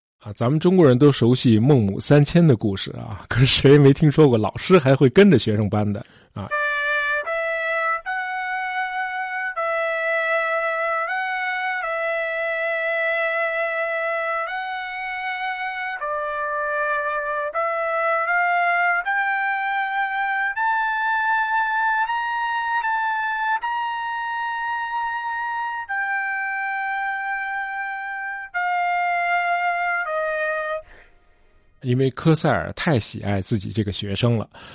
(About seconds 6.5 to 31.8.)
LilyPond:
\new Staff \with { instrumentName = "trumpet" } { \time 4/4 \tempo 4 = 79 d''4 e''4 fis''2 | e''2 fis''4 e''4~ | e''2~ e''8 fis''4.~ | fis''8 d''2 e''4 f''8~ |
f''8 g''2 a''4.~ | a''8 ais''4 a''4 ais''4.~ | ais''4. g''2~ g''8~ | g''4 f''2 dis''4 | }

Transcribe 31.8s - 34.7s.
因为科塞尔太喜爱自己这个学生了。